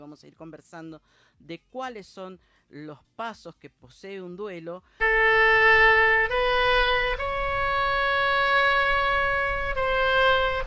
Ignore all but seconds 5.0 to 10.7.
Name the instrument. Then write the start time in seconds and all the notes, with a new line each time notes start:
oboe
5.00 A4
6.29 B4
7.18 C#5
9.75 C5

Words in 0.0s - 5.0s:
vamos a ir conversando de cuáles son los pasos que posee un duelo